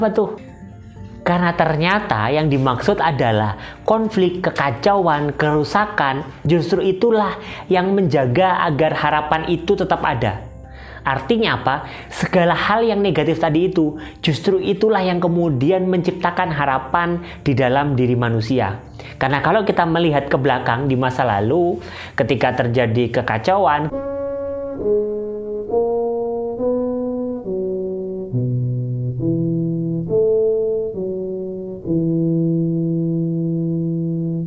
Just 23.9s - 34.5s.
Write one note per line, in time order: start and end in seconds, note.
23.90 24.79 C#4
24.79 25.67 G#3
25.69 26.58 A#3
26.58 27.44 B3
27.44 28.32 F#3
28.32 29.19 B2
29.19 30.07 E3
30.08 30.93 A3
30.93 31.82 F#3
31.86 34.47 E3